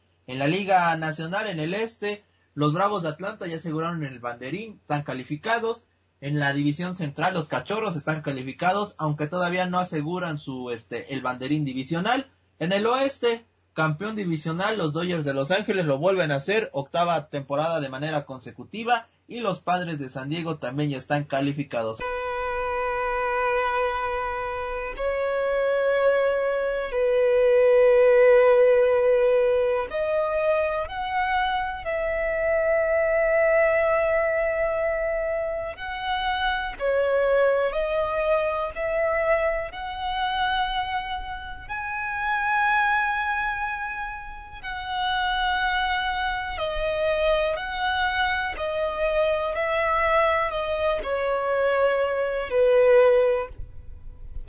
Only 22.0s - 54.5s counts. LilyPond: \new Staff \with { instrumentName = "violin" } { \time 4/4 \tempo 4 = 61 b'2. cis''4~ | cis''4 b'2. | dis''4 fis''4 e''2~ | e''2 fis''4 cis''4 |
dis''4 e''4 fis''2 | gis''2. fis''4~ | fis''4 dis''4 fis''4 dis''4 | e''4 dis''8 cis''4. b'4 | }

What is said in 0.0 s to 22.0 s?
En la Liga Nacional, en el Este, los Bravos de Atlanta ya aseguraron el banderín, están calificados. En la división central los cachorros están calificados, aunque todavía no aseguran su este el banderín divisional. En el oeste, campeón divisional, los Dodgers de Los Ángeles lo vuelven a hacer, octava temporada de manera consecutiva, y los padres de San Diego también ya están calificados.